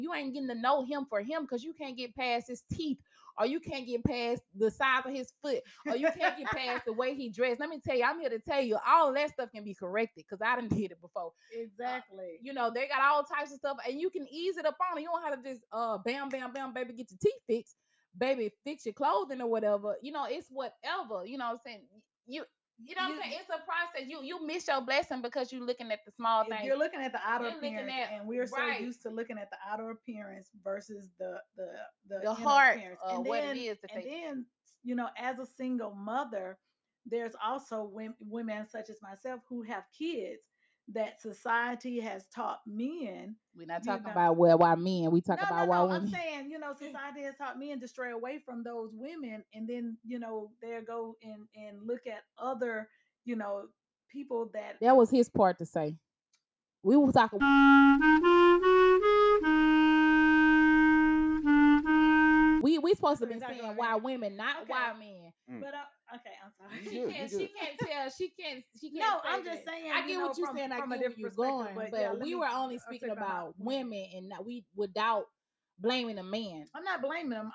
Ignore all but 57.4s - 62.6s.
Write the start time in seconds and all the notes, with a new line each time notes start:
57.40 C#4
57.99 D#4
58.20 F4
58.59 F#4
58.99 G#4
59.40 D#4
61.41 D4
61.82 D#4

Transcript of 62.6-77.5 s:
We we supposed to be talking saying about why women, not why Okay. men. But uh, okay, I'm sorry. She can't. She can't tell. She can't. She can't. No, say I'm just that. saying, I you get know, what you're from- saying. I from get where you're going, but but, yeah, we me- were only speaking about about women. women and not we without blaming a man I'm not blaming them.